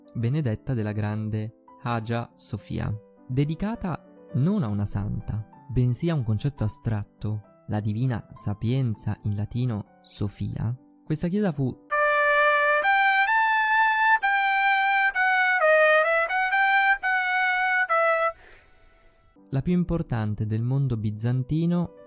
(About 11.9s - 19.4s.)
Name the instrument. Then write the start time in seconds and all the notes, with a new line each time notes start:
trumpet
11.90 D5
12.83 G5
13.27 A5
14.21 G5
15.14 F#5
15.60 D#5
16.04 E5
16.28 F#5
16.51 G5
17.02 F#5
17.88 E5